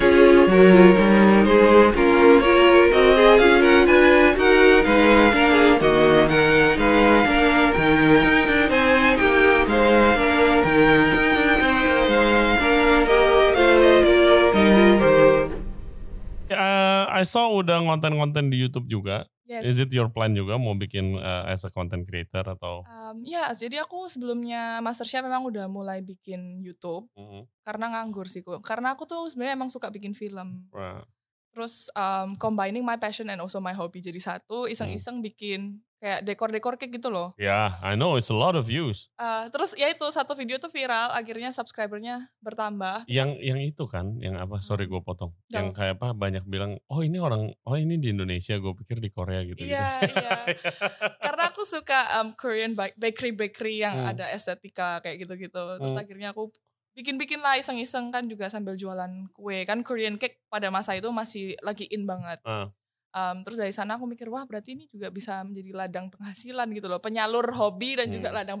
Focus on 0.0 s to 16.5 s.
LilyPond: <<
  \new Staff \with { instrumentName = "violin" } { \time 4/4 \tempo 4 = 124 cis''2. c''4 | ais'4 cis''4 dis''4 f''8 fis''8 | gis''4 fis''4 f''2 | dis''4 fis''4 f''2 |
g''2 gis''4 g''4 | f''2 g''2~ | g''4 f''2 dis''4 | f''8 dis''8 d''4 dis''4 c''4 | }
  \new Staff \with { instrumentName = "violin" } { \time 4/4 gis'4 ais'2 gis'4 | f'4 ais'4. gis'4 ais'8 | b'4 ais'4 b'4 ais'8 gis'8 | fis'4 ais'4 b'4 ais'4~ |
ais'2 c''4 g'4 | c''4 ais'2. | c''2 ais'2 | c''4 ais'2. | }
  \new Staff \with { instrumentName = "viola" } { \time 4/4 f'4 fis'8 f'8 dis'2 | cis'4 f'4 fis'8 gis'8 f'4~ | f'4 fis'4 dis'4 d'4 | ais4 dis'2 d'4 |
dis'1~ | dis'4 d'4 dis'2~ | dis'2 d'4 g'4 | f'2 dis'8 f'8 g'4 | }
  \new Staff \with { instrumentName = "cello" } { \time 4/4 cis'4 fis4 g4 gis4 | ais2 c'4 cis'4 | d'4 dis'4 gis4 ais4 | dis2 gis4 ais4 |
dis4 dis'8 d'8 c'4 ais4 | gis4 ais4 dis4 dis'8 d'8 | c'8 ais8 gis4 ais2 | a4 ais4 g4 dis4 | }
>>